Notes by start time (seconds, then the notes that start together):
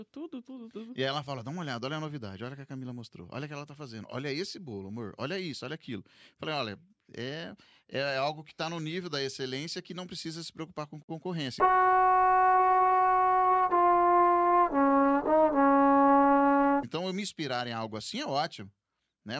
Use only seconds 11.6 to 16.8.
11.60 F#4
13.70 F4
14.71 C#4
15.26 D#4
15.52 C#4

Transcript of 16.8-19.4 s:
Então, eu me inspirar em algo assim é ótimo. Né?